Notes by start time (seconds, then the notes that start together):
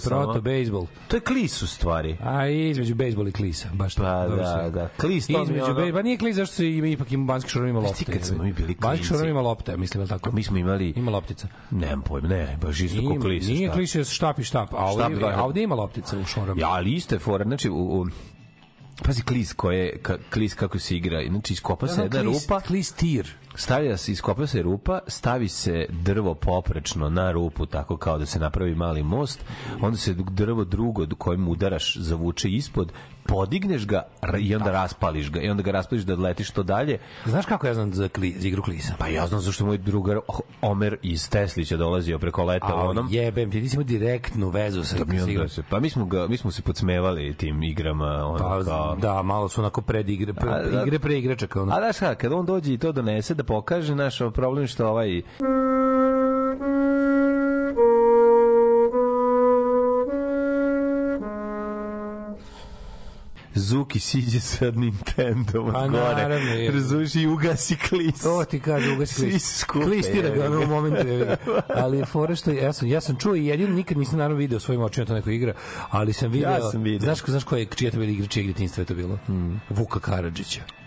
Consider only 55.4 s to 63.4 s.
55.40 C4
56.59 C#4
57.75 A#3
58.89 B3
60.05 C#4
61.19 G#3